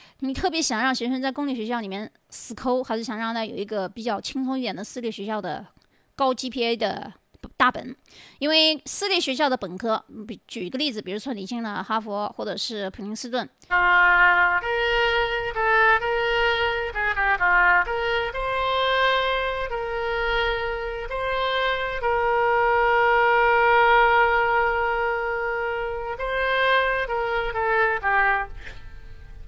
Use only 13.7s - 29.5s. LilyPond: \new Staff \with { instrumentName = "oboe" } { \time 4/4 \tempo 4 = 130 f'2 ais'2 | a'4 ais'2 gis'8 g'8 | f'4 ais'4 c''2~ | c''4 ais'2. |
c''2 ais'2~ | ais'1~ | ais'2. c''4~ | c''4 ais'4 a'4 g'4 | }